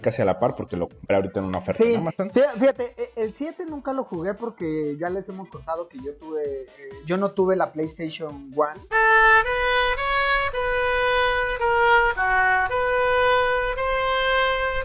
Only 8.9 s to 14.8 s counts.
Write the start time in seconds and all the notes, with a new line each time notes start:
8.91 A4
9.44 B4
9.96 C#5
10.53 B4
11.59 A#4
12.16 F#4
12.69 B4
13.76 C5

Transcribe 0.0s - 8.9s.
casi a la par porque lo compré ahorita en una oferta Sí, en Amazon. fíjate, eh, el 7 nunca lo jugué porque ya les hemos contado que yo tuve, eh, yo no tuve la PlayStation 1